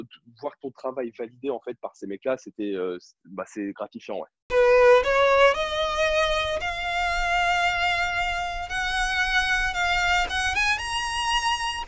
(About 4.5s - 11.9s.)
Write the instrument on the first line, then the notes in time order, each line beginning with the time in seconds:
violin
4.50 B4
5.04 C#5
5.54 D#5
6.60 F5
8.69 F#5
9.73 F5
10.29 F#5
10.55 G#5
10.78 A#5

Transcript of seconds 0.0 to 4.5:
voir ton travail validé en fait par ces mecs-là. C'était, euh, bah, c'est gratifiant, ouais.